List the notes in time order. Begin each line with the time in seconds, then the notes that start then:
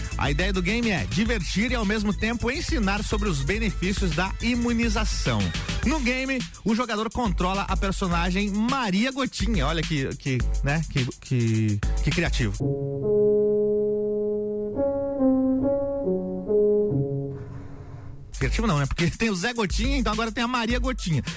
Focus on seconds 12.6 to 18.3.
12.60 C#3
13.01 G#3
14.75 C#4
15.18 C4
15.62 C#4
16.04 F#3
16.46 G#3
16.90 C#3